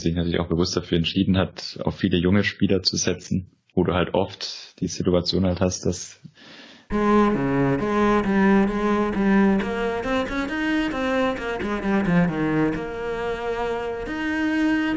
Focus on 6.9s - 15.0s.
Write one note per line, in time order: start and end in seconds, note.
6.90 7.34 G#3
7.34 7.79 C#3
7.79 8.24 G#3
8.24 8.67 G3
8.67 9.12 G#3
9.15 9.60 G3
9.62 10.03 A#3
10.03 10.26 C4
10.28 10.49 C#4
10.49 10.91 D#4
10.91 11.36 C4
11.37 11.59 A#3
11.62 11.83 G#3
11.83 12.05 G3
12.06 12.28 F3
12.28 12.73 D#3
12.75 14.06 A#3
14.06 14.96 D#4